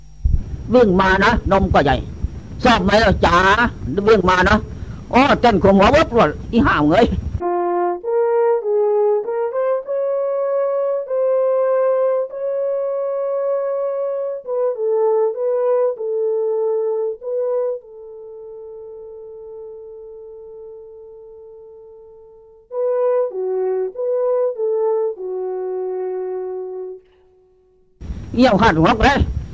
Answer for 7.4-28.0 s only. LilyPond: \new Staff \with { instrumentName = "horn" } { \time 4/4 \tempo 4 = 98 f'4 ais'4 gis'4 ais'8 c''8 | cis''2 c''2 | cis''2.~ cis''8 b'8 | a'4 b'4 a'2 |
b'4 a'2.~ | a'1~ | a'4 b'4 fis'4 b'4 | a'4 fis'2. | }